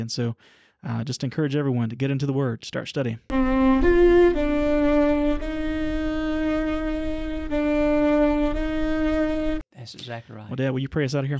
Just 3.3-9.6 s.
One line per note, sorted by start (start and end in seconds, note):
3.30 3.82 C4
3.82 4.34 F4
4.34 5.39 D4
5.40 7.49 D#4
7.49 8.54 D4
8.54 9.59 D#4